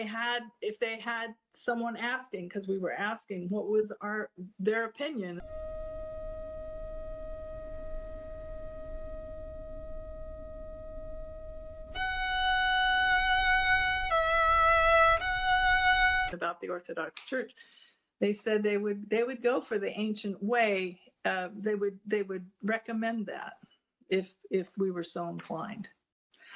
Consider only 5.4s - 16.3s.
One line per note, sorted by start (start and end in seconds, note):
5.40 11.94 D#5
11.94 14.10 F#5
14.10 15.19 E5
15.20 16.29 F#5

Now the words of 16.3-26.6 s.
about the Orthodox Church, they said they would they would go for the ancient way. Uh, they would they would recommend that if if we were so inclined.